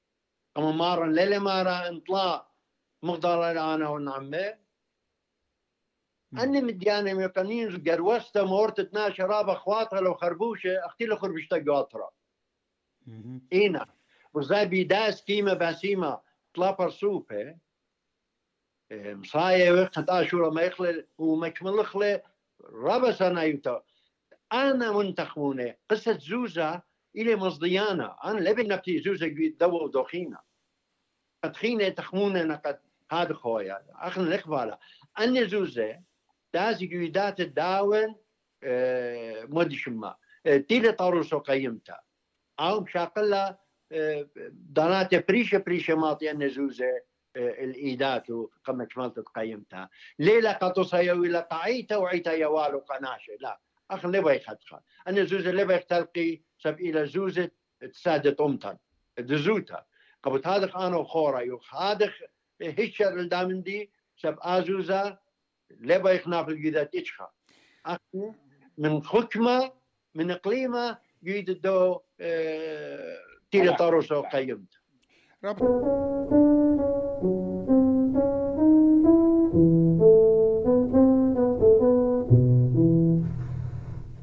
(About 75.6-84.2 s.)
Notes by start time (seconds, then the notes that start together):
75.60 B3
75.82 C#4
76.30 D4
76.76 C#4
77.21 F#3
77.67 C4
78.14 C#4
78.57 D#4
79.04 E4
79.53 E3
79.98 A3
80.64 B3
80.92 C4
81.35 B3
81.59 A3
81.79 B3
82.30 B2
82.73 E3